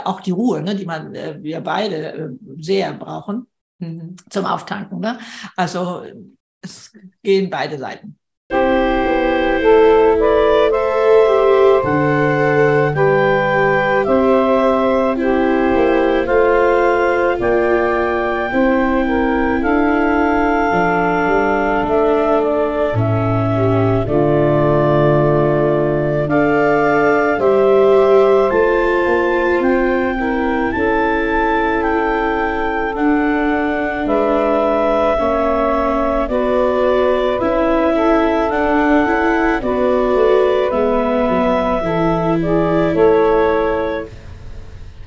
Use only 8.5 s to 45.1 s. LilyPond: <<
  \new Staff \with { instrumentName = "clarinet" } { \time 4/4 \tempo 4 = 54 c''4. d''8 e''4 fis''4 | g''4 e''4 c''4 f''4 | g''2 f''2 | e''8 d''8 e''4 d''2 |
f''4 e''4 a''4 g''4 | a''4 g''4 fis''4 e''4~ | e''4 d''4 e''4 fis''4 | d''4 e''4. d''8 cis''4 | }
  \new Staff \with { instrumentName = "saxophone" } { \time 4/4 g'4 a'8 b'8 c''2 | b'4 c''4 g'4 c''4 | d''4 c''8 ais'8 a'2~ | a'4. g'8 f'2 |
d''4 c''2~ c''8 ais'8 | a'2. b'4 | cis''4 b'4. a'4. | b'2 a'8 gis'8 a'4 | }
  \new Staff \with { instrumentName = "viola" } { \time 4/4 e'2 a'8 g'8 a'4 | g'2 e'4 f'4~ | f'4 e'2 d'4~ | d'4 cis'4 a2 |
a'4 g'4 f'4. e'8~ | e'2 d'2 | cis'4 fis'4 e'4 d'8 e'8 | fis'4 b4 e'2 | }
  \new Staff \with { instrumentName = "tuba" } { \time 4/4 c'8 b8 a2 d4 | g4 c'4. ais8 a4 | ais4 c'4 d'4 f8 g8 | a4 a,4 d2 |
d'4 g4 a8 ais8 c'4 | cis'2 d'4 gis4 | ais4 b4 cis'4 d'8 cis'8 | b8 a8 gis8 fis8 e4 a4 | }
>>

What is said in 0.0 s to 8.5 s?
auch die Ruhe, ne, die man, äh, wir beide äh, sehr brauchen mhm. zum Auftanken. Ne? Also es gehen beide Seiten.